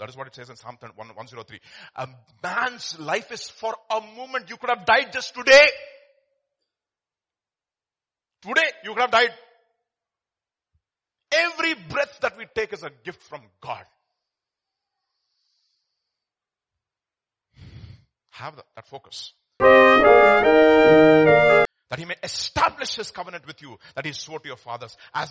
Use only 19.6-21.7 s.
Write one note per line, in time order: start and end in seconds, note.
19.60 20.00 C4
19.60 19.99 G4
19.60 19.99 C5
19.60 20.04 D#5
19.99 20.42 G#4
19.99 20.41 D5
19.99 20.43 F5
20.06 20.21 A#3
20.21 20.42 G#3
20.42 20.84 D#4
20.42 21.45 A#4
20.42 21.24 D#5
20.42 21.26 G5
20.86 21.27 D#3
21.24 21.65 A#3
21.24 21.65 D5
21.24 21.65 F5
21.48 21.65 G#4